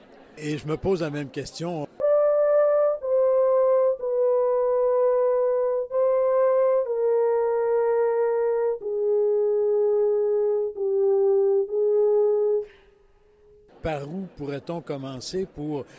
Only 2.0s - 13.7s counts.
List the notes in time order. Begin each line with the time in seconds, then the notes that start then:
2.00 D5
3.01 C5
3.99 B4
5.90 C5
6.86 A#4
8.81 G#4
10.75 G4
11.67 G#4